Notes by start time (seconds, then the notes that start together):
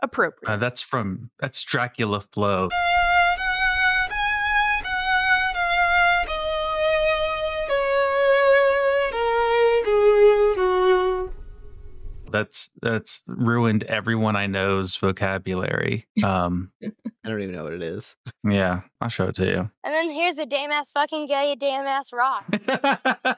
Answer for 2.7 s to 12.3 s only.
2.70 F5
3.37 F#5
4.10 G#5
4.84 F#5
5.54 F5
6.27 D#5
7.69 C#5
9.12 A#4
9.84 G#4
10.56 F#4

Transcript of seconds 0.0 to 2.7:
Appropriate. Uh, that's from that's Dracula Flow.